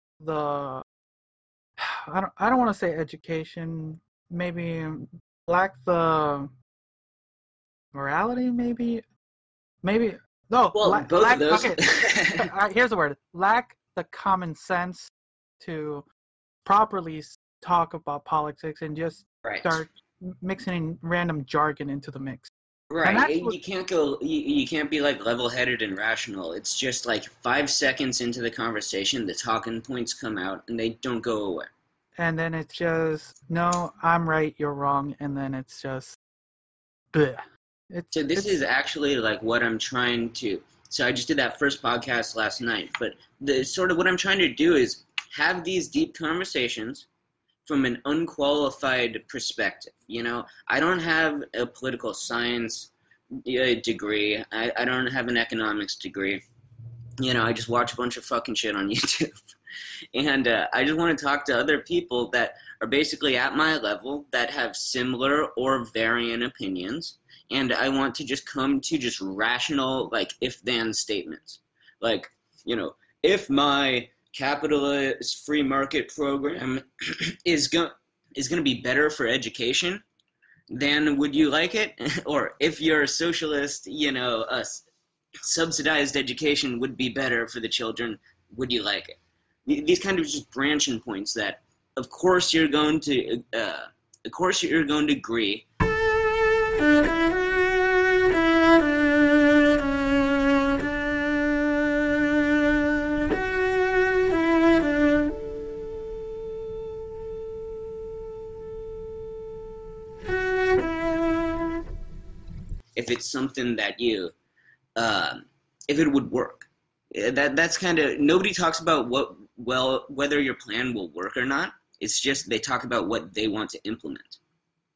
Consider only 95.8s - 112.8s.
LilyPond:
\new Staff \with { instrumentName = "cello" } { \time 4/4 \tempo 4 = 120 a'2 d'8 e'8 fis'4~ | fis'4 e'4 d'2 | cis'2 d'2~ | d'2. fis'4~ |
fis'4 e'4 d'4 a'4~ | a'1~ | a'1~ | a'4 fis'4 e'2 | }